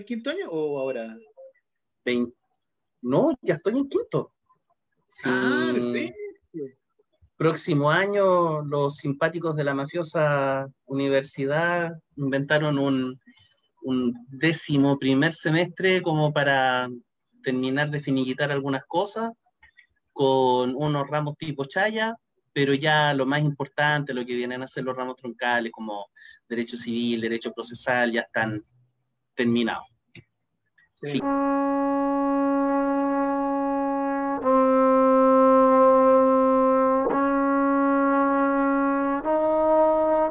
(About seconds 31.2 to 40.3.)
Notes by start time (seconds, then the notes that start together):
31.20 C#4
34.41 C4
37.11 C#4
39.24 D#4